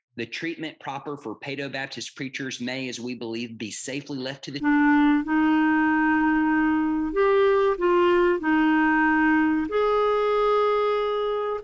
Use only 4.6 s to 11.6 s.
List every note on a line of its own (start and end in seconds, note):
4.60 5.24 D4
5.24 7.12 D#4
7.12 7.76 G4
7.78 8.39 F4
8.39 9.67 D#4
9.68 11.60 G#4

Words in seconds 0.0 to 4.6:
The treatment proper for paedo-baptist preachers may as we believe be safely left to the